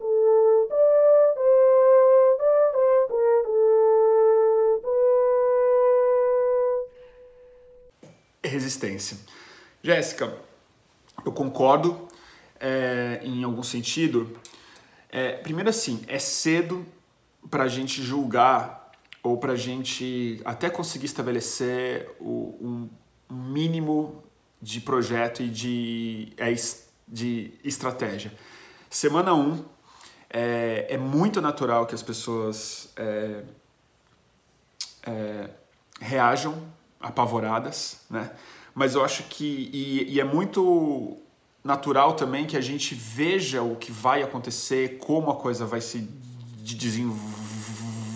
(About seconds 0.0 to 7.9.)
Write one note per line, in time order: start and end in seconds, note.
0.00 0.69 A4
0.70 1.36 D5
1.36 2.39 C5
2.39 2.73 D5
2.74 3.08 C5
3.09 3.44 A#4
3.44 4.82 A4
4.83 6.90 B4